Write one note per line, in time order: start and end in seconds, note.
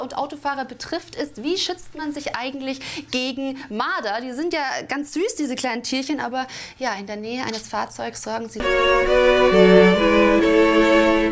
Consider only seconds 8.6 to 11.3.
8.60 9.05 A#3
8.60 9.97 F#4
8.60 9.07 C#5
8.60 9.06 C#5
9.06 9.51 B3
9.06 9.51 B4
9.06 10.41 D5
9.51 9.94 F#3
9.51 9.96 A4
9.94 10.39 G#3
9.94 11.31 E4
9.94 10.40 B4
10.40 11.31 A3
10.40 11.31 A4
10.40 11.31 C#5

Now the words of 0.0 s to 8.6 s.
und Autofahrer betrifft, ist, wie schützt man sich eigentlich gegen Marder? Die sind ja ganz süß, diese kleinen Tierchen, aber ja, in der Nähe eines Fahrzeugs sorgen sie